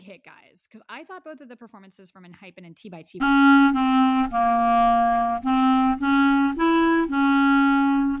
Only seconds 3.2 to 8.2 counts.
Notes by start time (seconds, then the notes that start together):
3.20 C#4
3.73 C4
4.31 A#3
5.42 C4
5.98 C#4
6.55 E4
7.08 C#4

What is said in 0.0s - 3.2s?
hit guys because I thought both of the performances from Enhypen and T by T